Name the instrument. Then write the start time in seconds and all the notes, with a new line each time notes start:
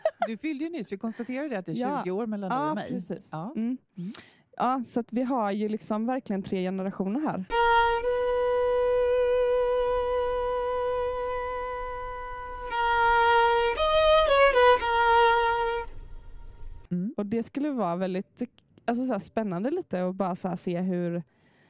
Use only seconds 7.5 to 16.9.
violin
7.50 A#4
8.02 B4
12.70 A#4
13.76 D#5
14.28 C#5
14.53 B4
14.79 A#4